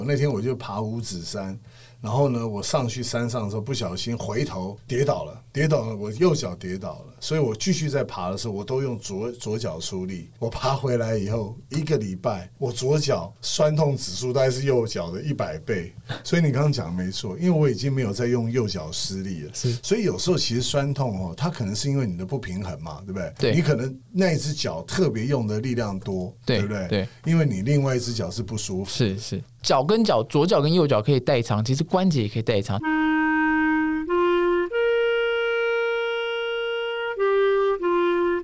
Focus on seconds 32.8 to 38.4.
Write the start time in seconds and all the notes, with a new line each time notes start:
32.80 D#4
34.06 F4
34.70 A#4
37.16 G4
37.79 F4